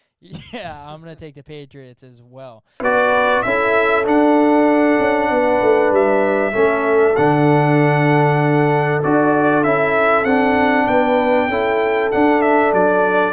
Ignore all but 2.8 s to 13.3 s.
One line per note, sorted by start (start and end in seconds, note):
2.80 3.42 B3
2.80 3.45 F#4
2.80 3.45 B4
2.80 3.42 D5
3.42 4.05 C#4
3.42 4.05 E4
3.42 5.31 A4
3.42 4.04 E5
4.05 4.97 D4
4.05 6.52 D4
4.05 5.93 F#5
4.99 5.30 C#4
5.30 5.61 B3
5.30 6.53 B4
5.61 5.91 A3
5.91 6.53 G3
5.91 7.16 E5
6.52 7.16 A3
6.52 7.14 C#4
6.52 10.86 A4
7.16 9.03 D3
7.16 9.03 D4
7.16 9.01 F#5
9.02 9.64 D4
9.02 9.64 F#4
9.02 9.63 D5
9.63 10.24 C#4
9.63 10.26 E4
9.63 10.24 E5
10.24 10.86 C4
10.24 11.50 D4
10.24 10.86 F#5
10.86 11.48 B3
10.86 11.49 B4
10.86 12.10 G5
11.48 12.10 C#4
11.48 12.11 E4
11.48 13.33 A4
12.11 13.33 D4
12.11 12.73 D4
12.11 12.41 F#5
12.41 12.72 E5
12.73 13.33 F#3
12.73 13.33 D5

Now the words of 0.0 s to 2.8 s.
Yeah, I'm gonna take the Patriots as well.